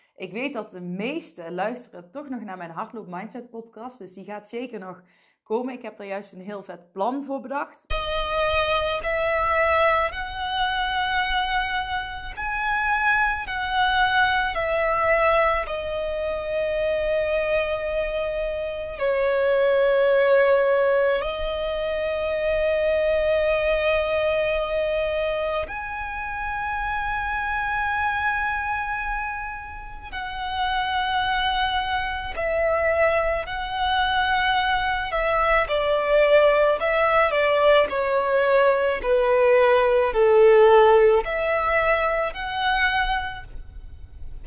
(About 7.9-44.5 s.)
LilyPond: \new Staff \with { instrumentName = "violin" } { \time 4/4 \tempo 4 = 54 dis''4 e''4 fis''2 | gis''4 fis''4 e''4 dis''4~ | dis''2 cis''2 | dis''1 |
gis''1 | fis''2 e''4 fis''4~ | fis''8 e''8 d''4 e''8 d''8 cis''4 | b'4 a'4 e''4 fis''4 | }